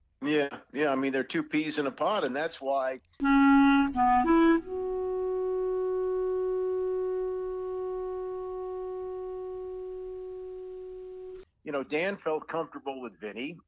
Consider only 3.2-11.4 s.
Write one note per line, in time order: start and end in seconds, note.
3.20 3.88 C#4
3.94 4.24 B3
4.24 4.58 E4
4.58 11.40 F#4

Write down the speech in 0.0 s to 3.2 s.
Yeah, yeah. I mean, they're two peas in a pod, and that's why